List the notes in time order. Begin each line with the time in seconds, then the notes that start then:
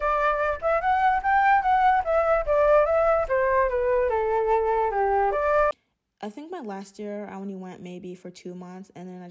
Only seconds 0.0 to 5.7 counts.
0.00 D5
0.61 E5
0.81 F#5
1.22 G5
1.62 F#5
2.04 E5
2.46 D5
2.85 E5
3.28 C5
3.69 B4
4.09 A4
4.90 G4
5.31 D5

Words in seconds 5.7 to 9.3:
I think my last year I only went maybe for two months and then I